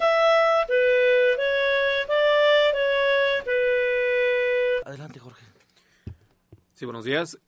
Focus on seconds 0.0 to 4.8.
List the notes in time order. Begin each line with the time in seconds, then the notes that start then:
0.00 E5
0.68 B4
1.37 C#5
2.08 D5
2.73 C#5
3.45 B4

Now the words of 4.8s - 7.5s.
Adelante, Jorge. Sí, buenos días.